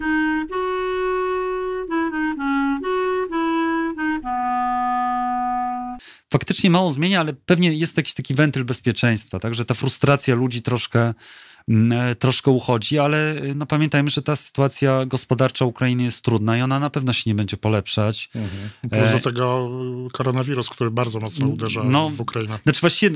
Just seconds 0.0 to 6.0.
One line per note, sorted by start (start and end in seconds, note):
0.00 0.45 D#4
0.49 1.88 F#4
1.88 2.10 E4
2.10 2.34 D#4
2.36 2.80 C#4
2.80 3.27 F#4
3.29 3.94 E4
3.94 4.18 D#4
4.22 5.98 B3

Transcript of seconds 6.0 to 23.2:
faktycznie mało zmienia, ale pewnie jest jakiś taki wentyl bezpieczeństwa, tak, że ta frustracja ludzi troszkę troszkę uchodzi, ale e, no pamiętajmy, że ta sytuacja gospodarcza Ukrainy jest trudna i ona na pewno się nie będzie polepszać. Plus E, do tego koronawirus, który bardzo mocno uderza no, w Ukrainę. Znaczy właściwie